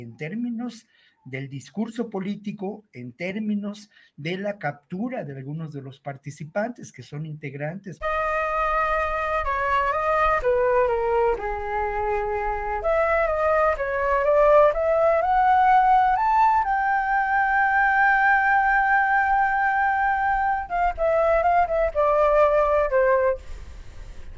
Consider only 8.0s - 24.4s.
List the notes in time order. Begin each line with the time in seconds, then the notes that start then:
8.01 D#5
9.44 C#5
9.92 D#5
10.42 B4
10.87 A#4
11.38 G#4
12.82 E5
13.27 D#5
13.77 C#5
14.24 D5
14.73 E5
15.21 F#5
16.16 A5
16.64 G5
20.69 F5
20.97 E5
21.43 F5
21.67 E5
21.94 D5
22.90 C5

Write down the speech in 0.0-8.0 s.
en términos del discurso político en términos de la captura de algunos de los participantes que son integrantes,